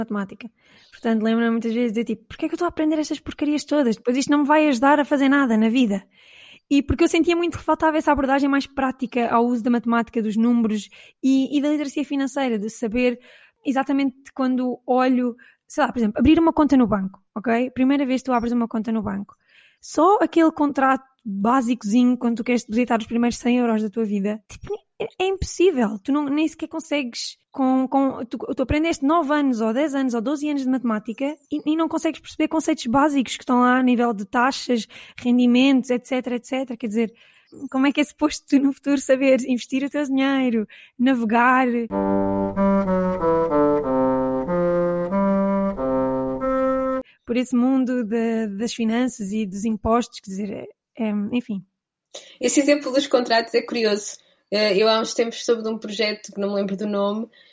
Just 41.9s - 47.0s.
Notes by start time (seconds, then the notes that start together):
41.90 G2
42.55 G3
42.85 F#3
43.19 E3
43.48 D3
43.81 C3
44.46 F3
45.09 G3
45.75 C3
46.39 C4